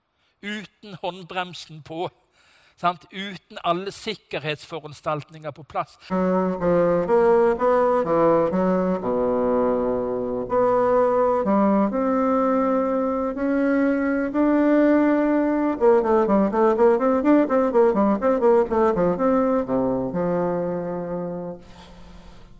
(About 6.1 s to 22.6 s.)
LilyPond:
\new Staff \with { instrumentName = "bassoon" } { \time 4/4 \tempo 4 = 124 fis4 f4 ais4 b4 | e4 fis4 b,2~ | b,4 b2 g4 | c'2. cis'4~ |
cis'4 d'2. | ais8 a8 g8 a8 ais8 c'8 d'8 c'8 | ais8 g8 c'8 ais8 a8 f8 c'4 | c4 f2. | }